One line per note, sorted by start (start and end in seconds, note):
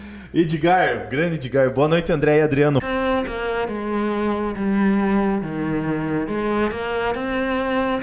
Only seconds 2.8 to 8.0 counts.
2.81 3.25 C4
3.27 3.68 A#3
3.68 4.55 G#3
4.56 5.42 G3
5.42 6.27 D#3
6.27 6.71 G#3
6.71 7.14 A#3
7.14 8.01 C4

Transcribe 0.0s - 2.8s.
Edgar, grande Edgar. Boa noite, André e Adriano.